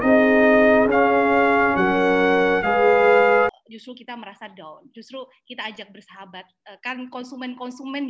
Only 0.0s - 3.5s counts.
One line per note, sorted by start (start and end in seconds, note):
0.00 0.86 C4
0.00 0.88 D#4
0.00 1.77 G#4
0.00 0.87 D#5
0.86 1.73 C#4
0.86 2.63 C#4
0.86 1.76 F5
1.76 2.62 F#3
1.76 2.64 A#4
1.76 2.62 F#5
2.62 3.49 G#3
2.62 3.49 G#4
2.62 3.49 B4
2.62 3.49 F5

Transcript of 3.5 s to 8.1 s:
justru kita merasa down. Justru kita ajak bersahabat. Uh, kan konsumen-konsumen